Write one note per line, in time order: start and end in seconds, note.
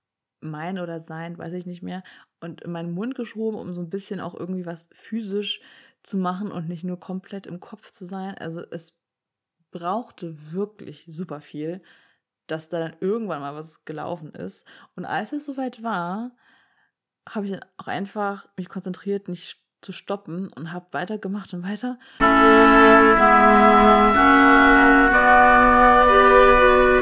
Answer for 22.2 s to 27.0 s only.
22.20 23.16 A3
22.20 23.14 C#4
22.20 24.12 E4
22.20 23.15 A4
23.16 24.15 G#3
23.16 24.14 B3
23.16 25.10 E5
24.14 25.11 A#3
24.14 25.10 C#4
24.14 26.06 F#4
25.10 26.06 B3
25.10 27.02 B3
25.10 27.02 D5
26.06 26.56 G4
26.06 27.02 B4
26.56 27.02 F#4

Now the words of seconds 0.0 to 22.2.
mein oder sein, weiß ich nicht mehr, und in meinen Mund geschoben, um so ein bisschen auch irgendwie was physisch zu machen und nicht nur komplett im Kopf zu sein. Also es brauchte wirklich super viel, dass da dann irgendwann mal was gelaufen ist. Und als es soweit war, habe ich dann auch einfach mich konzentriert, nicht zu stoppen und habe weitergemacht und weiter.